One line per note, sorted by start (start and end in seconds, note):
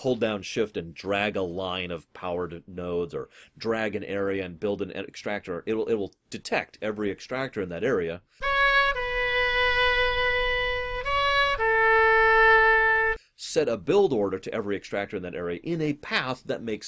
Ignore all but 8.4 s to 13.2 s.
8.42 8.94 C#5
8.94 11.04 B4
11.04 11.57 C#5
11.58 13.16 A4